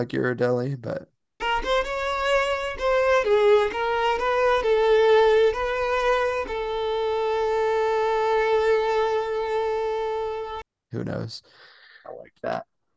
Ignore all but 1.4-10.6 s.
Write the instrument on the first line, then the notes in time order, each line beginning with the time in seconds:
violin
1.40 A#4
1.64 C5
1.84 C#5
2.78 C5
3.24 G#4
3.72 A#4
4.19 B4
4.62 A4
5.53 B4
6.47 A4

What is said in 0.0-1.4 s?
Ghirardelli, but